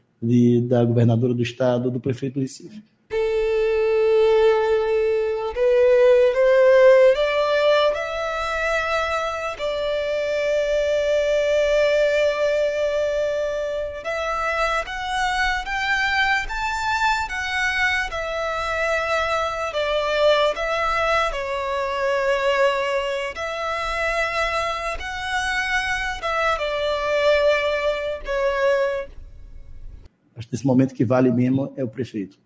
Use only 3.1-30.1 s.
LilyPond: \new Staff \with { instrumentName = "violin" } { \time 4/4 \tempo 4 = 74 a'2. b'4 | c''4 d''4 e''2 | d''1~ | d''4. e''4 fis''4 g''8~ |
g''8 a''4 fis''4 e''4.~ | e''8 d''4 e''4 cis''4.~ | cis''4 e''2 fis''4~ | fis''8 e''8 d''2 cis''4 | }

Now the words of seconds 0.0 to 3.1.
de, da governadora do estado, do prefeito do Recife.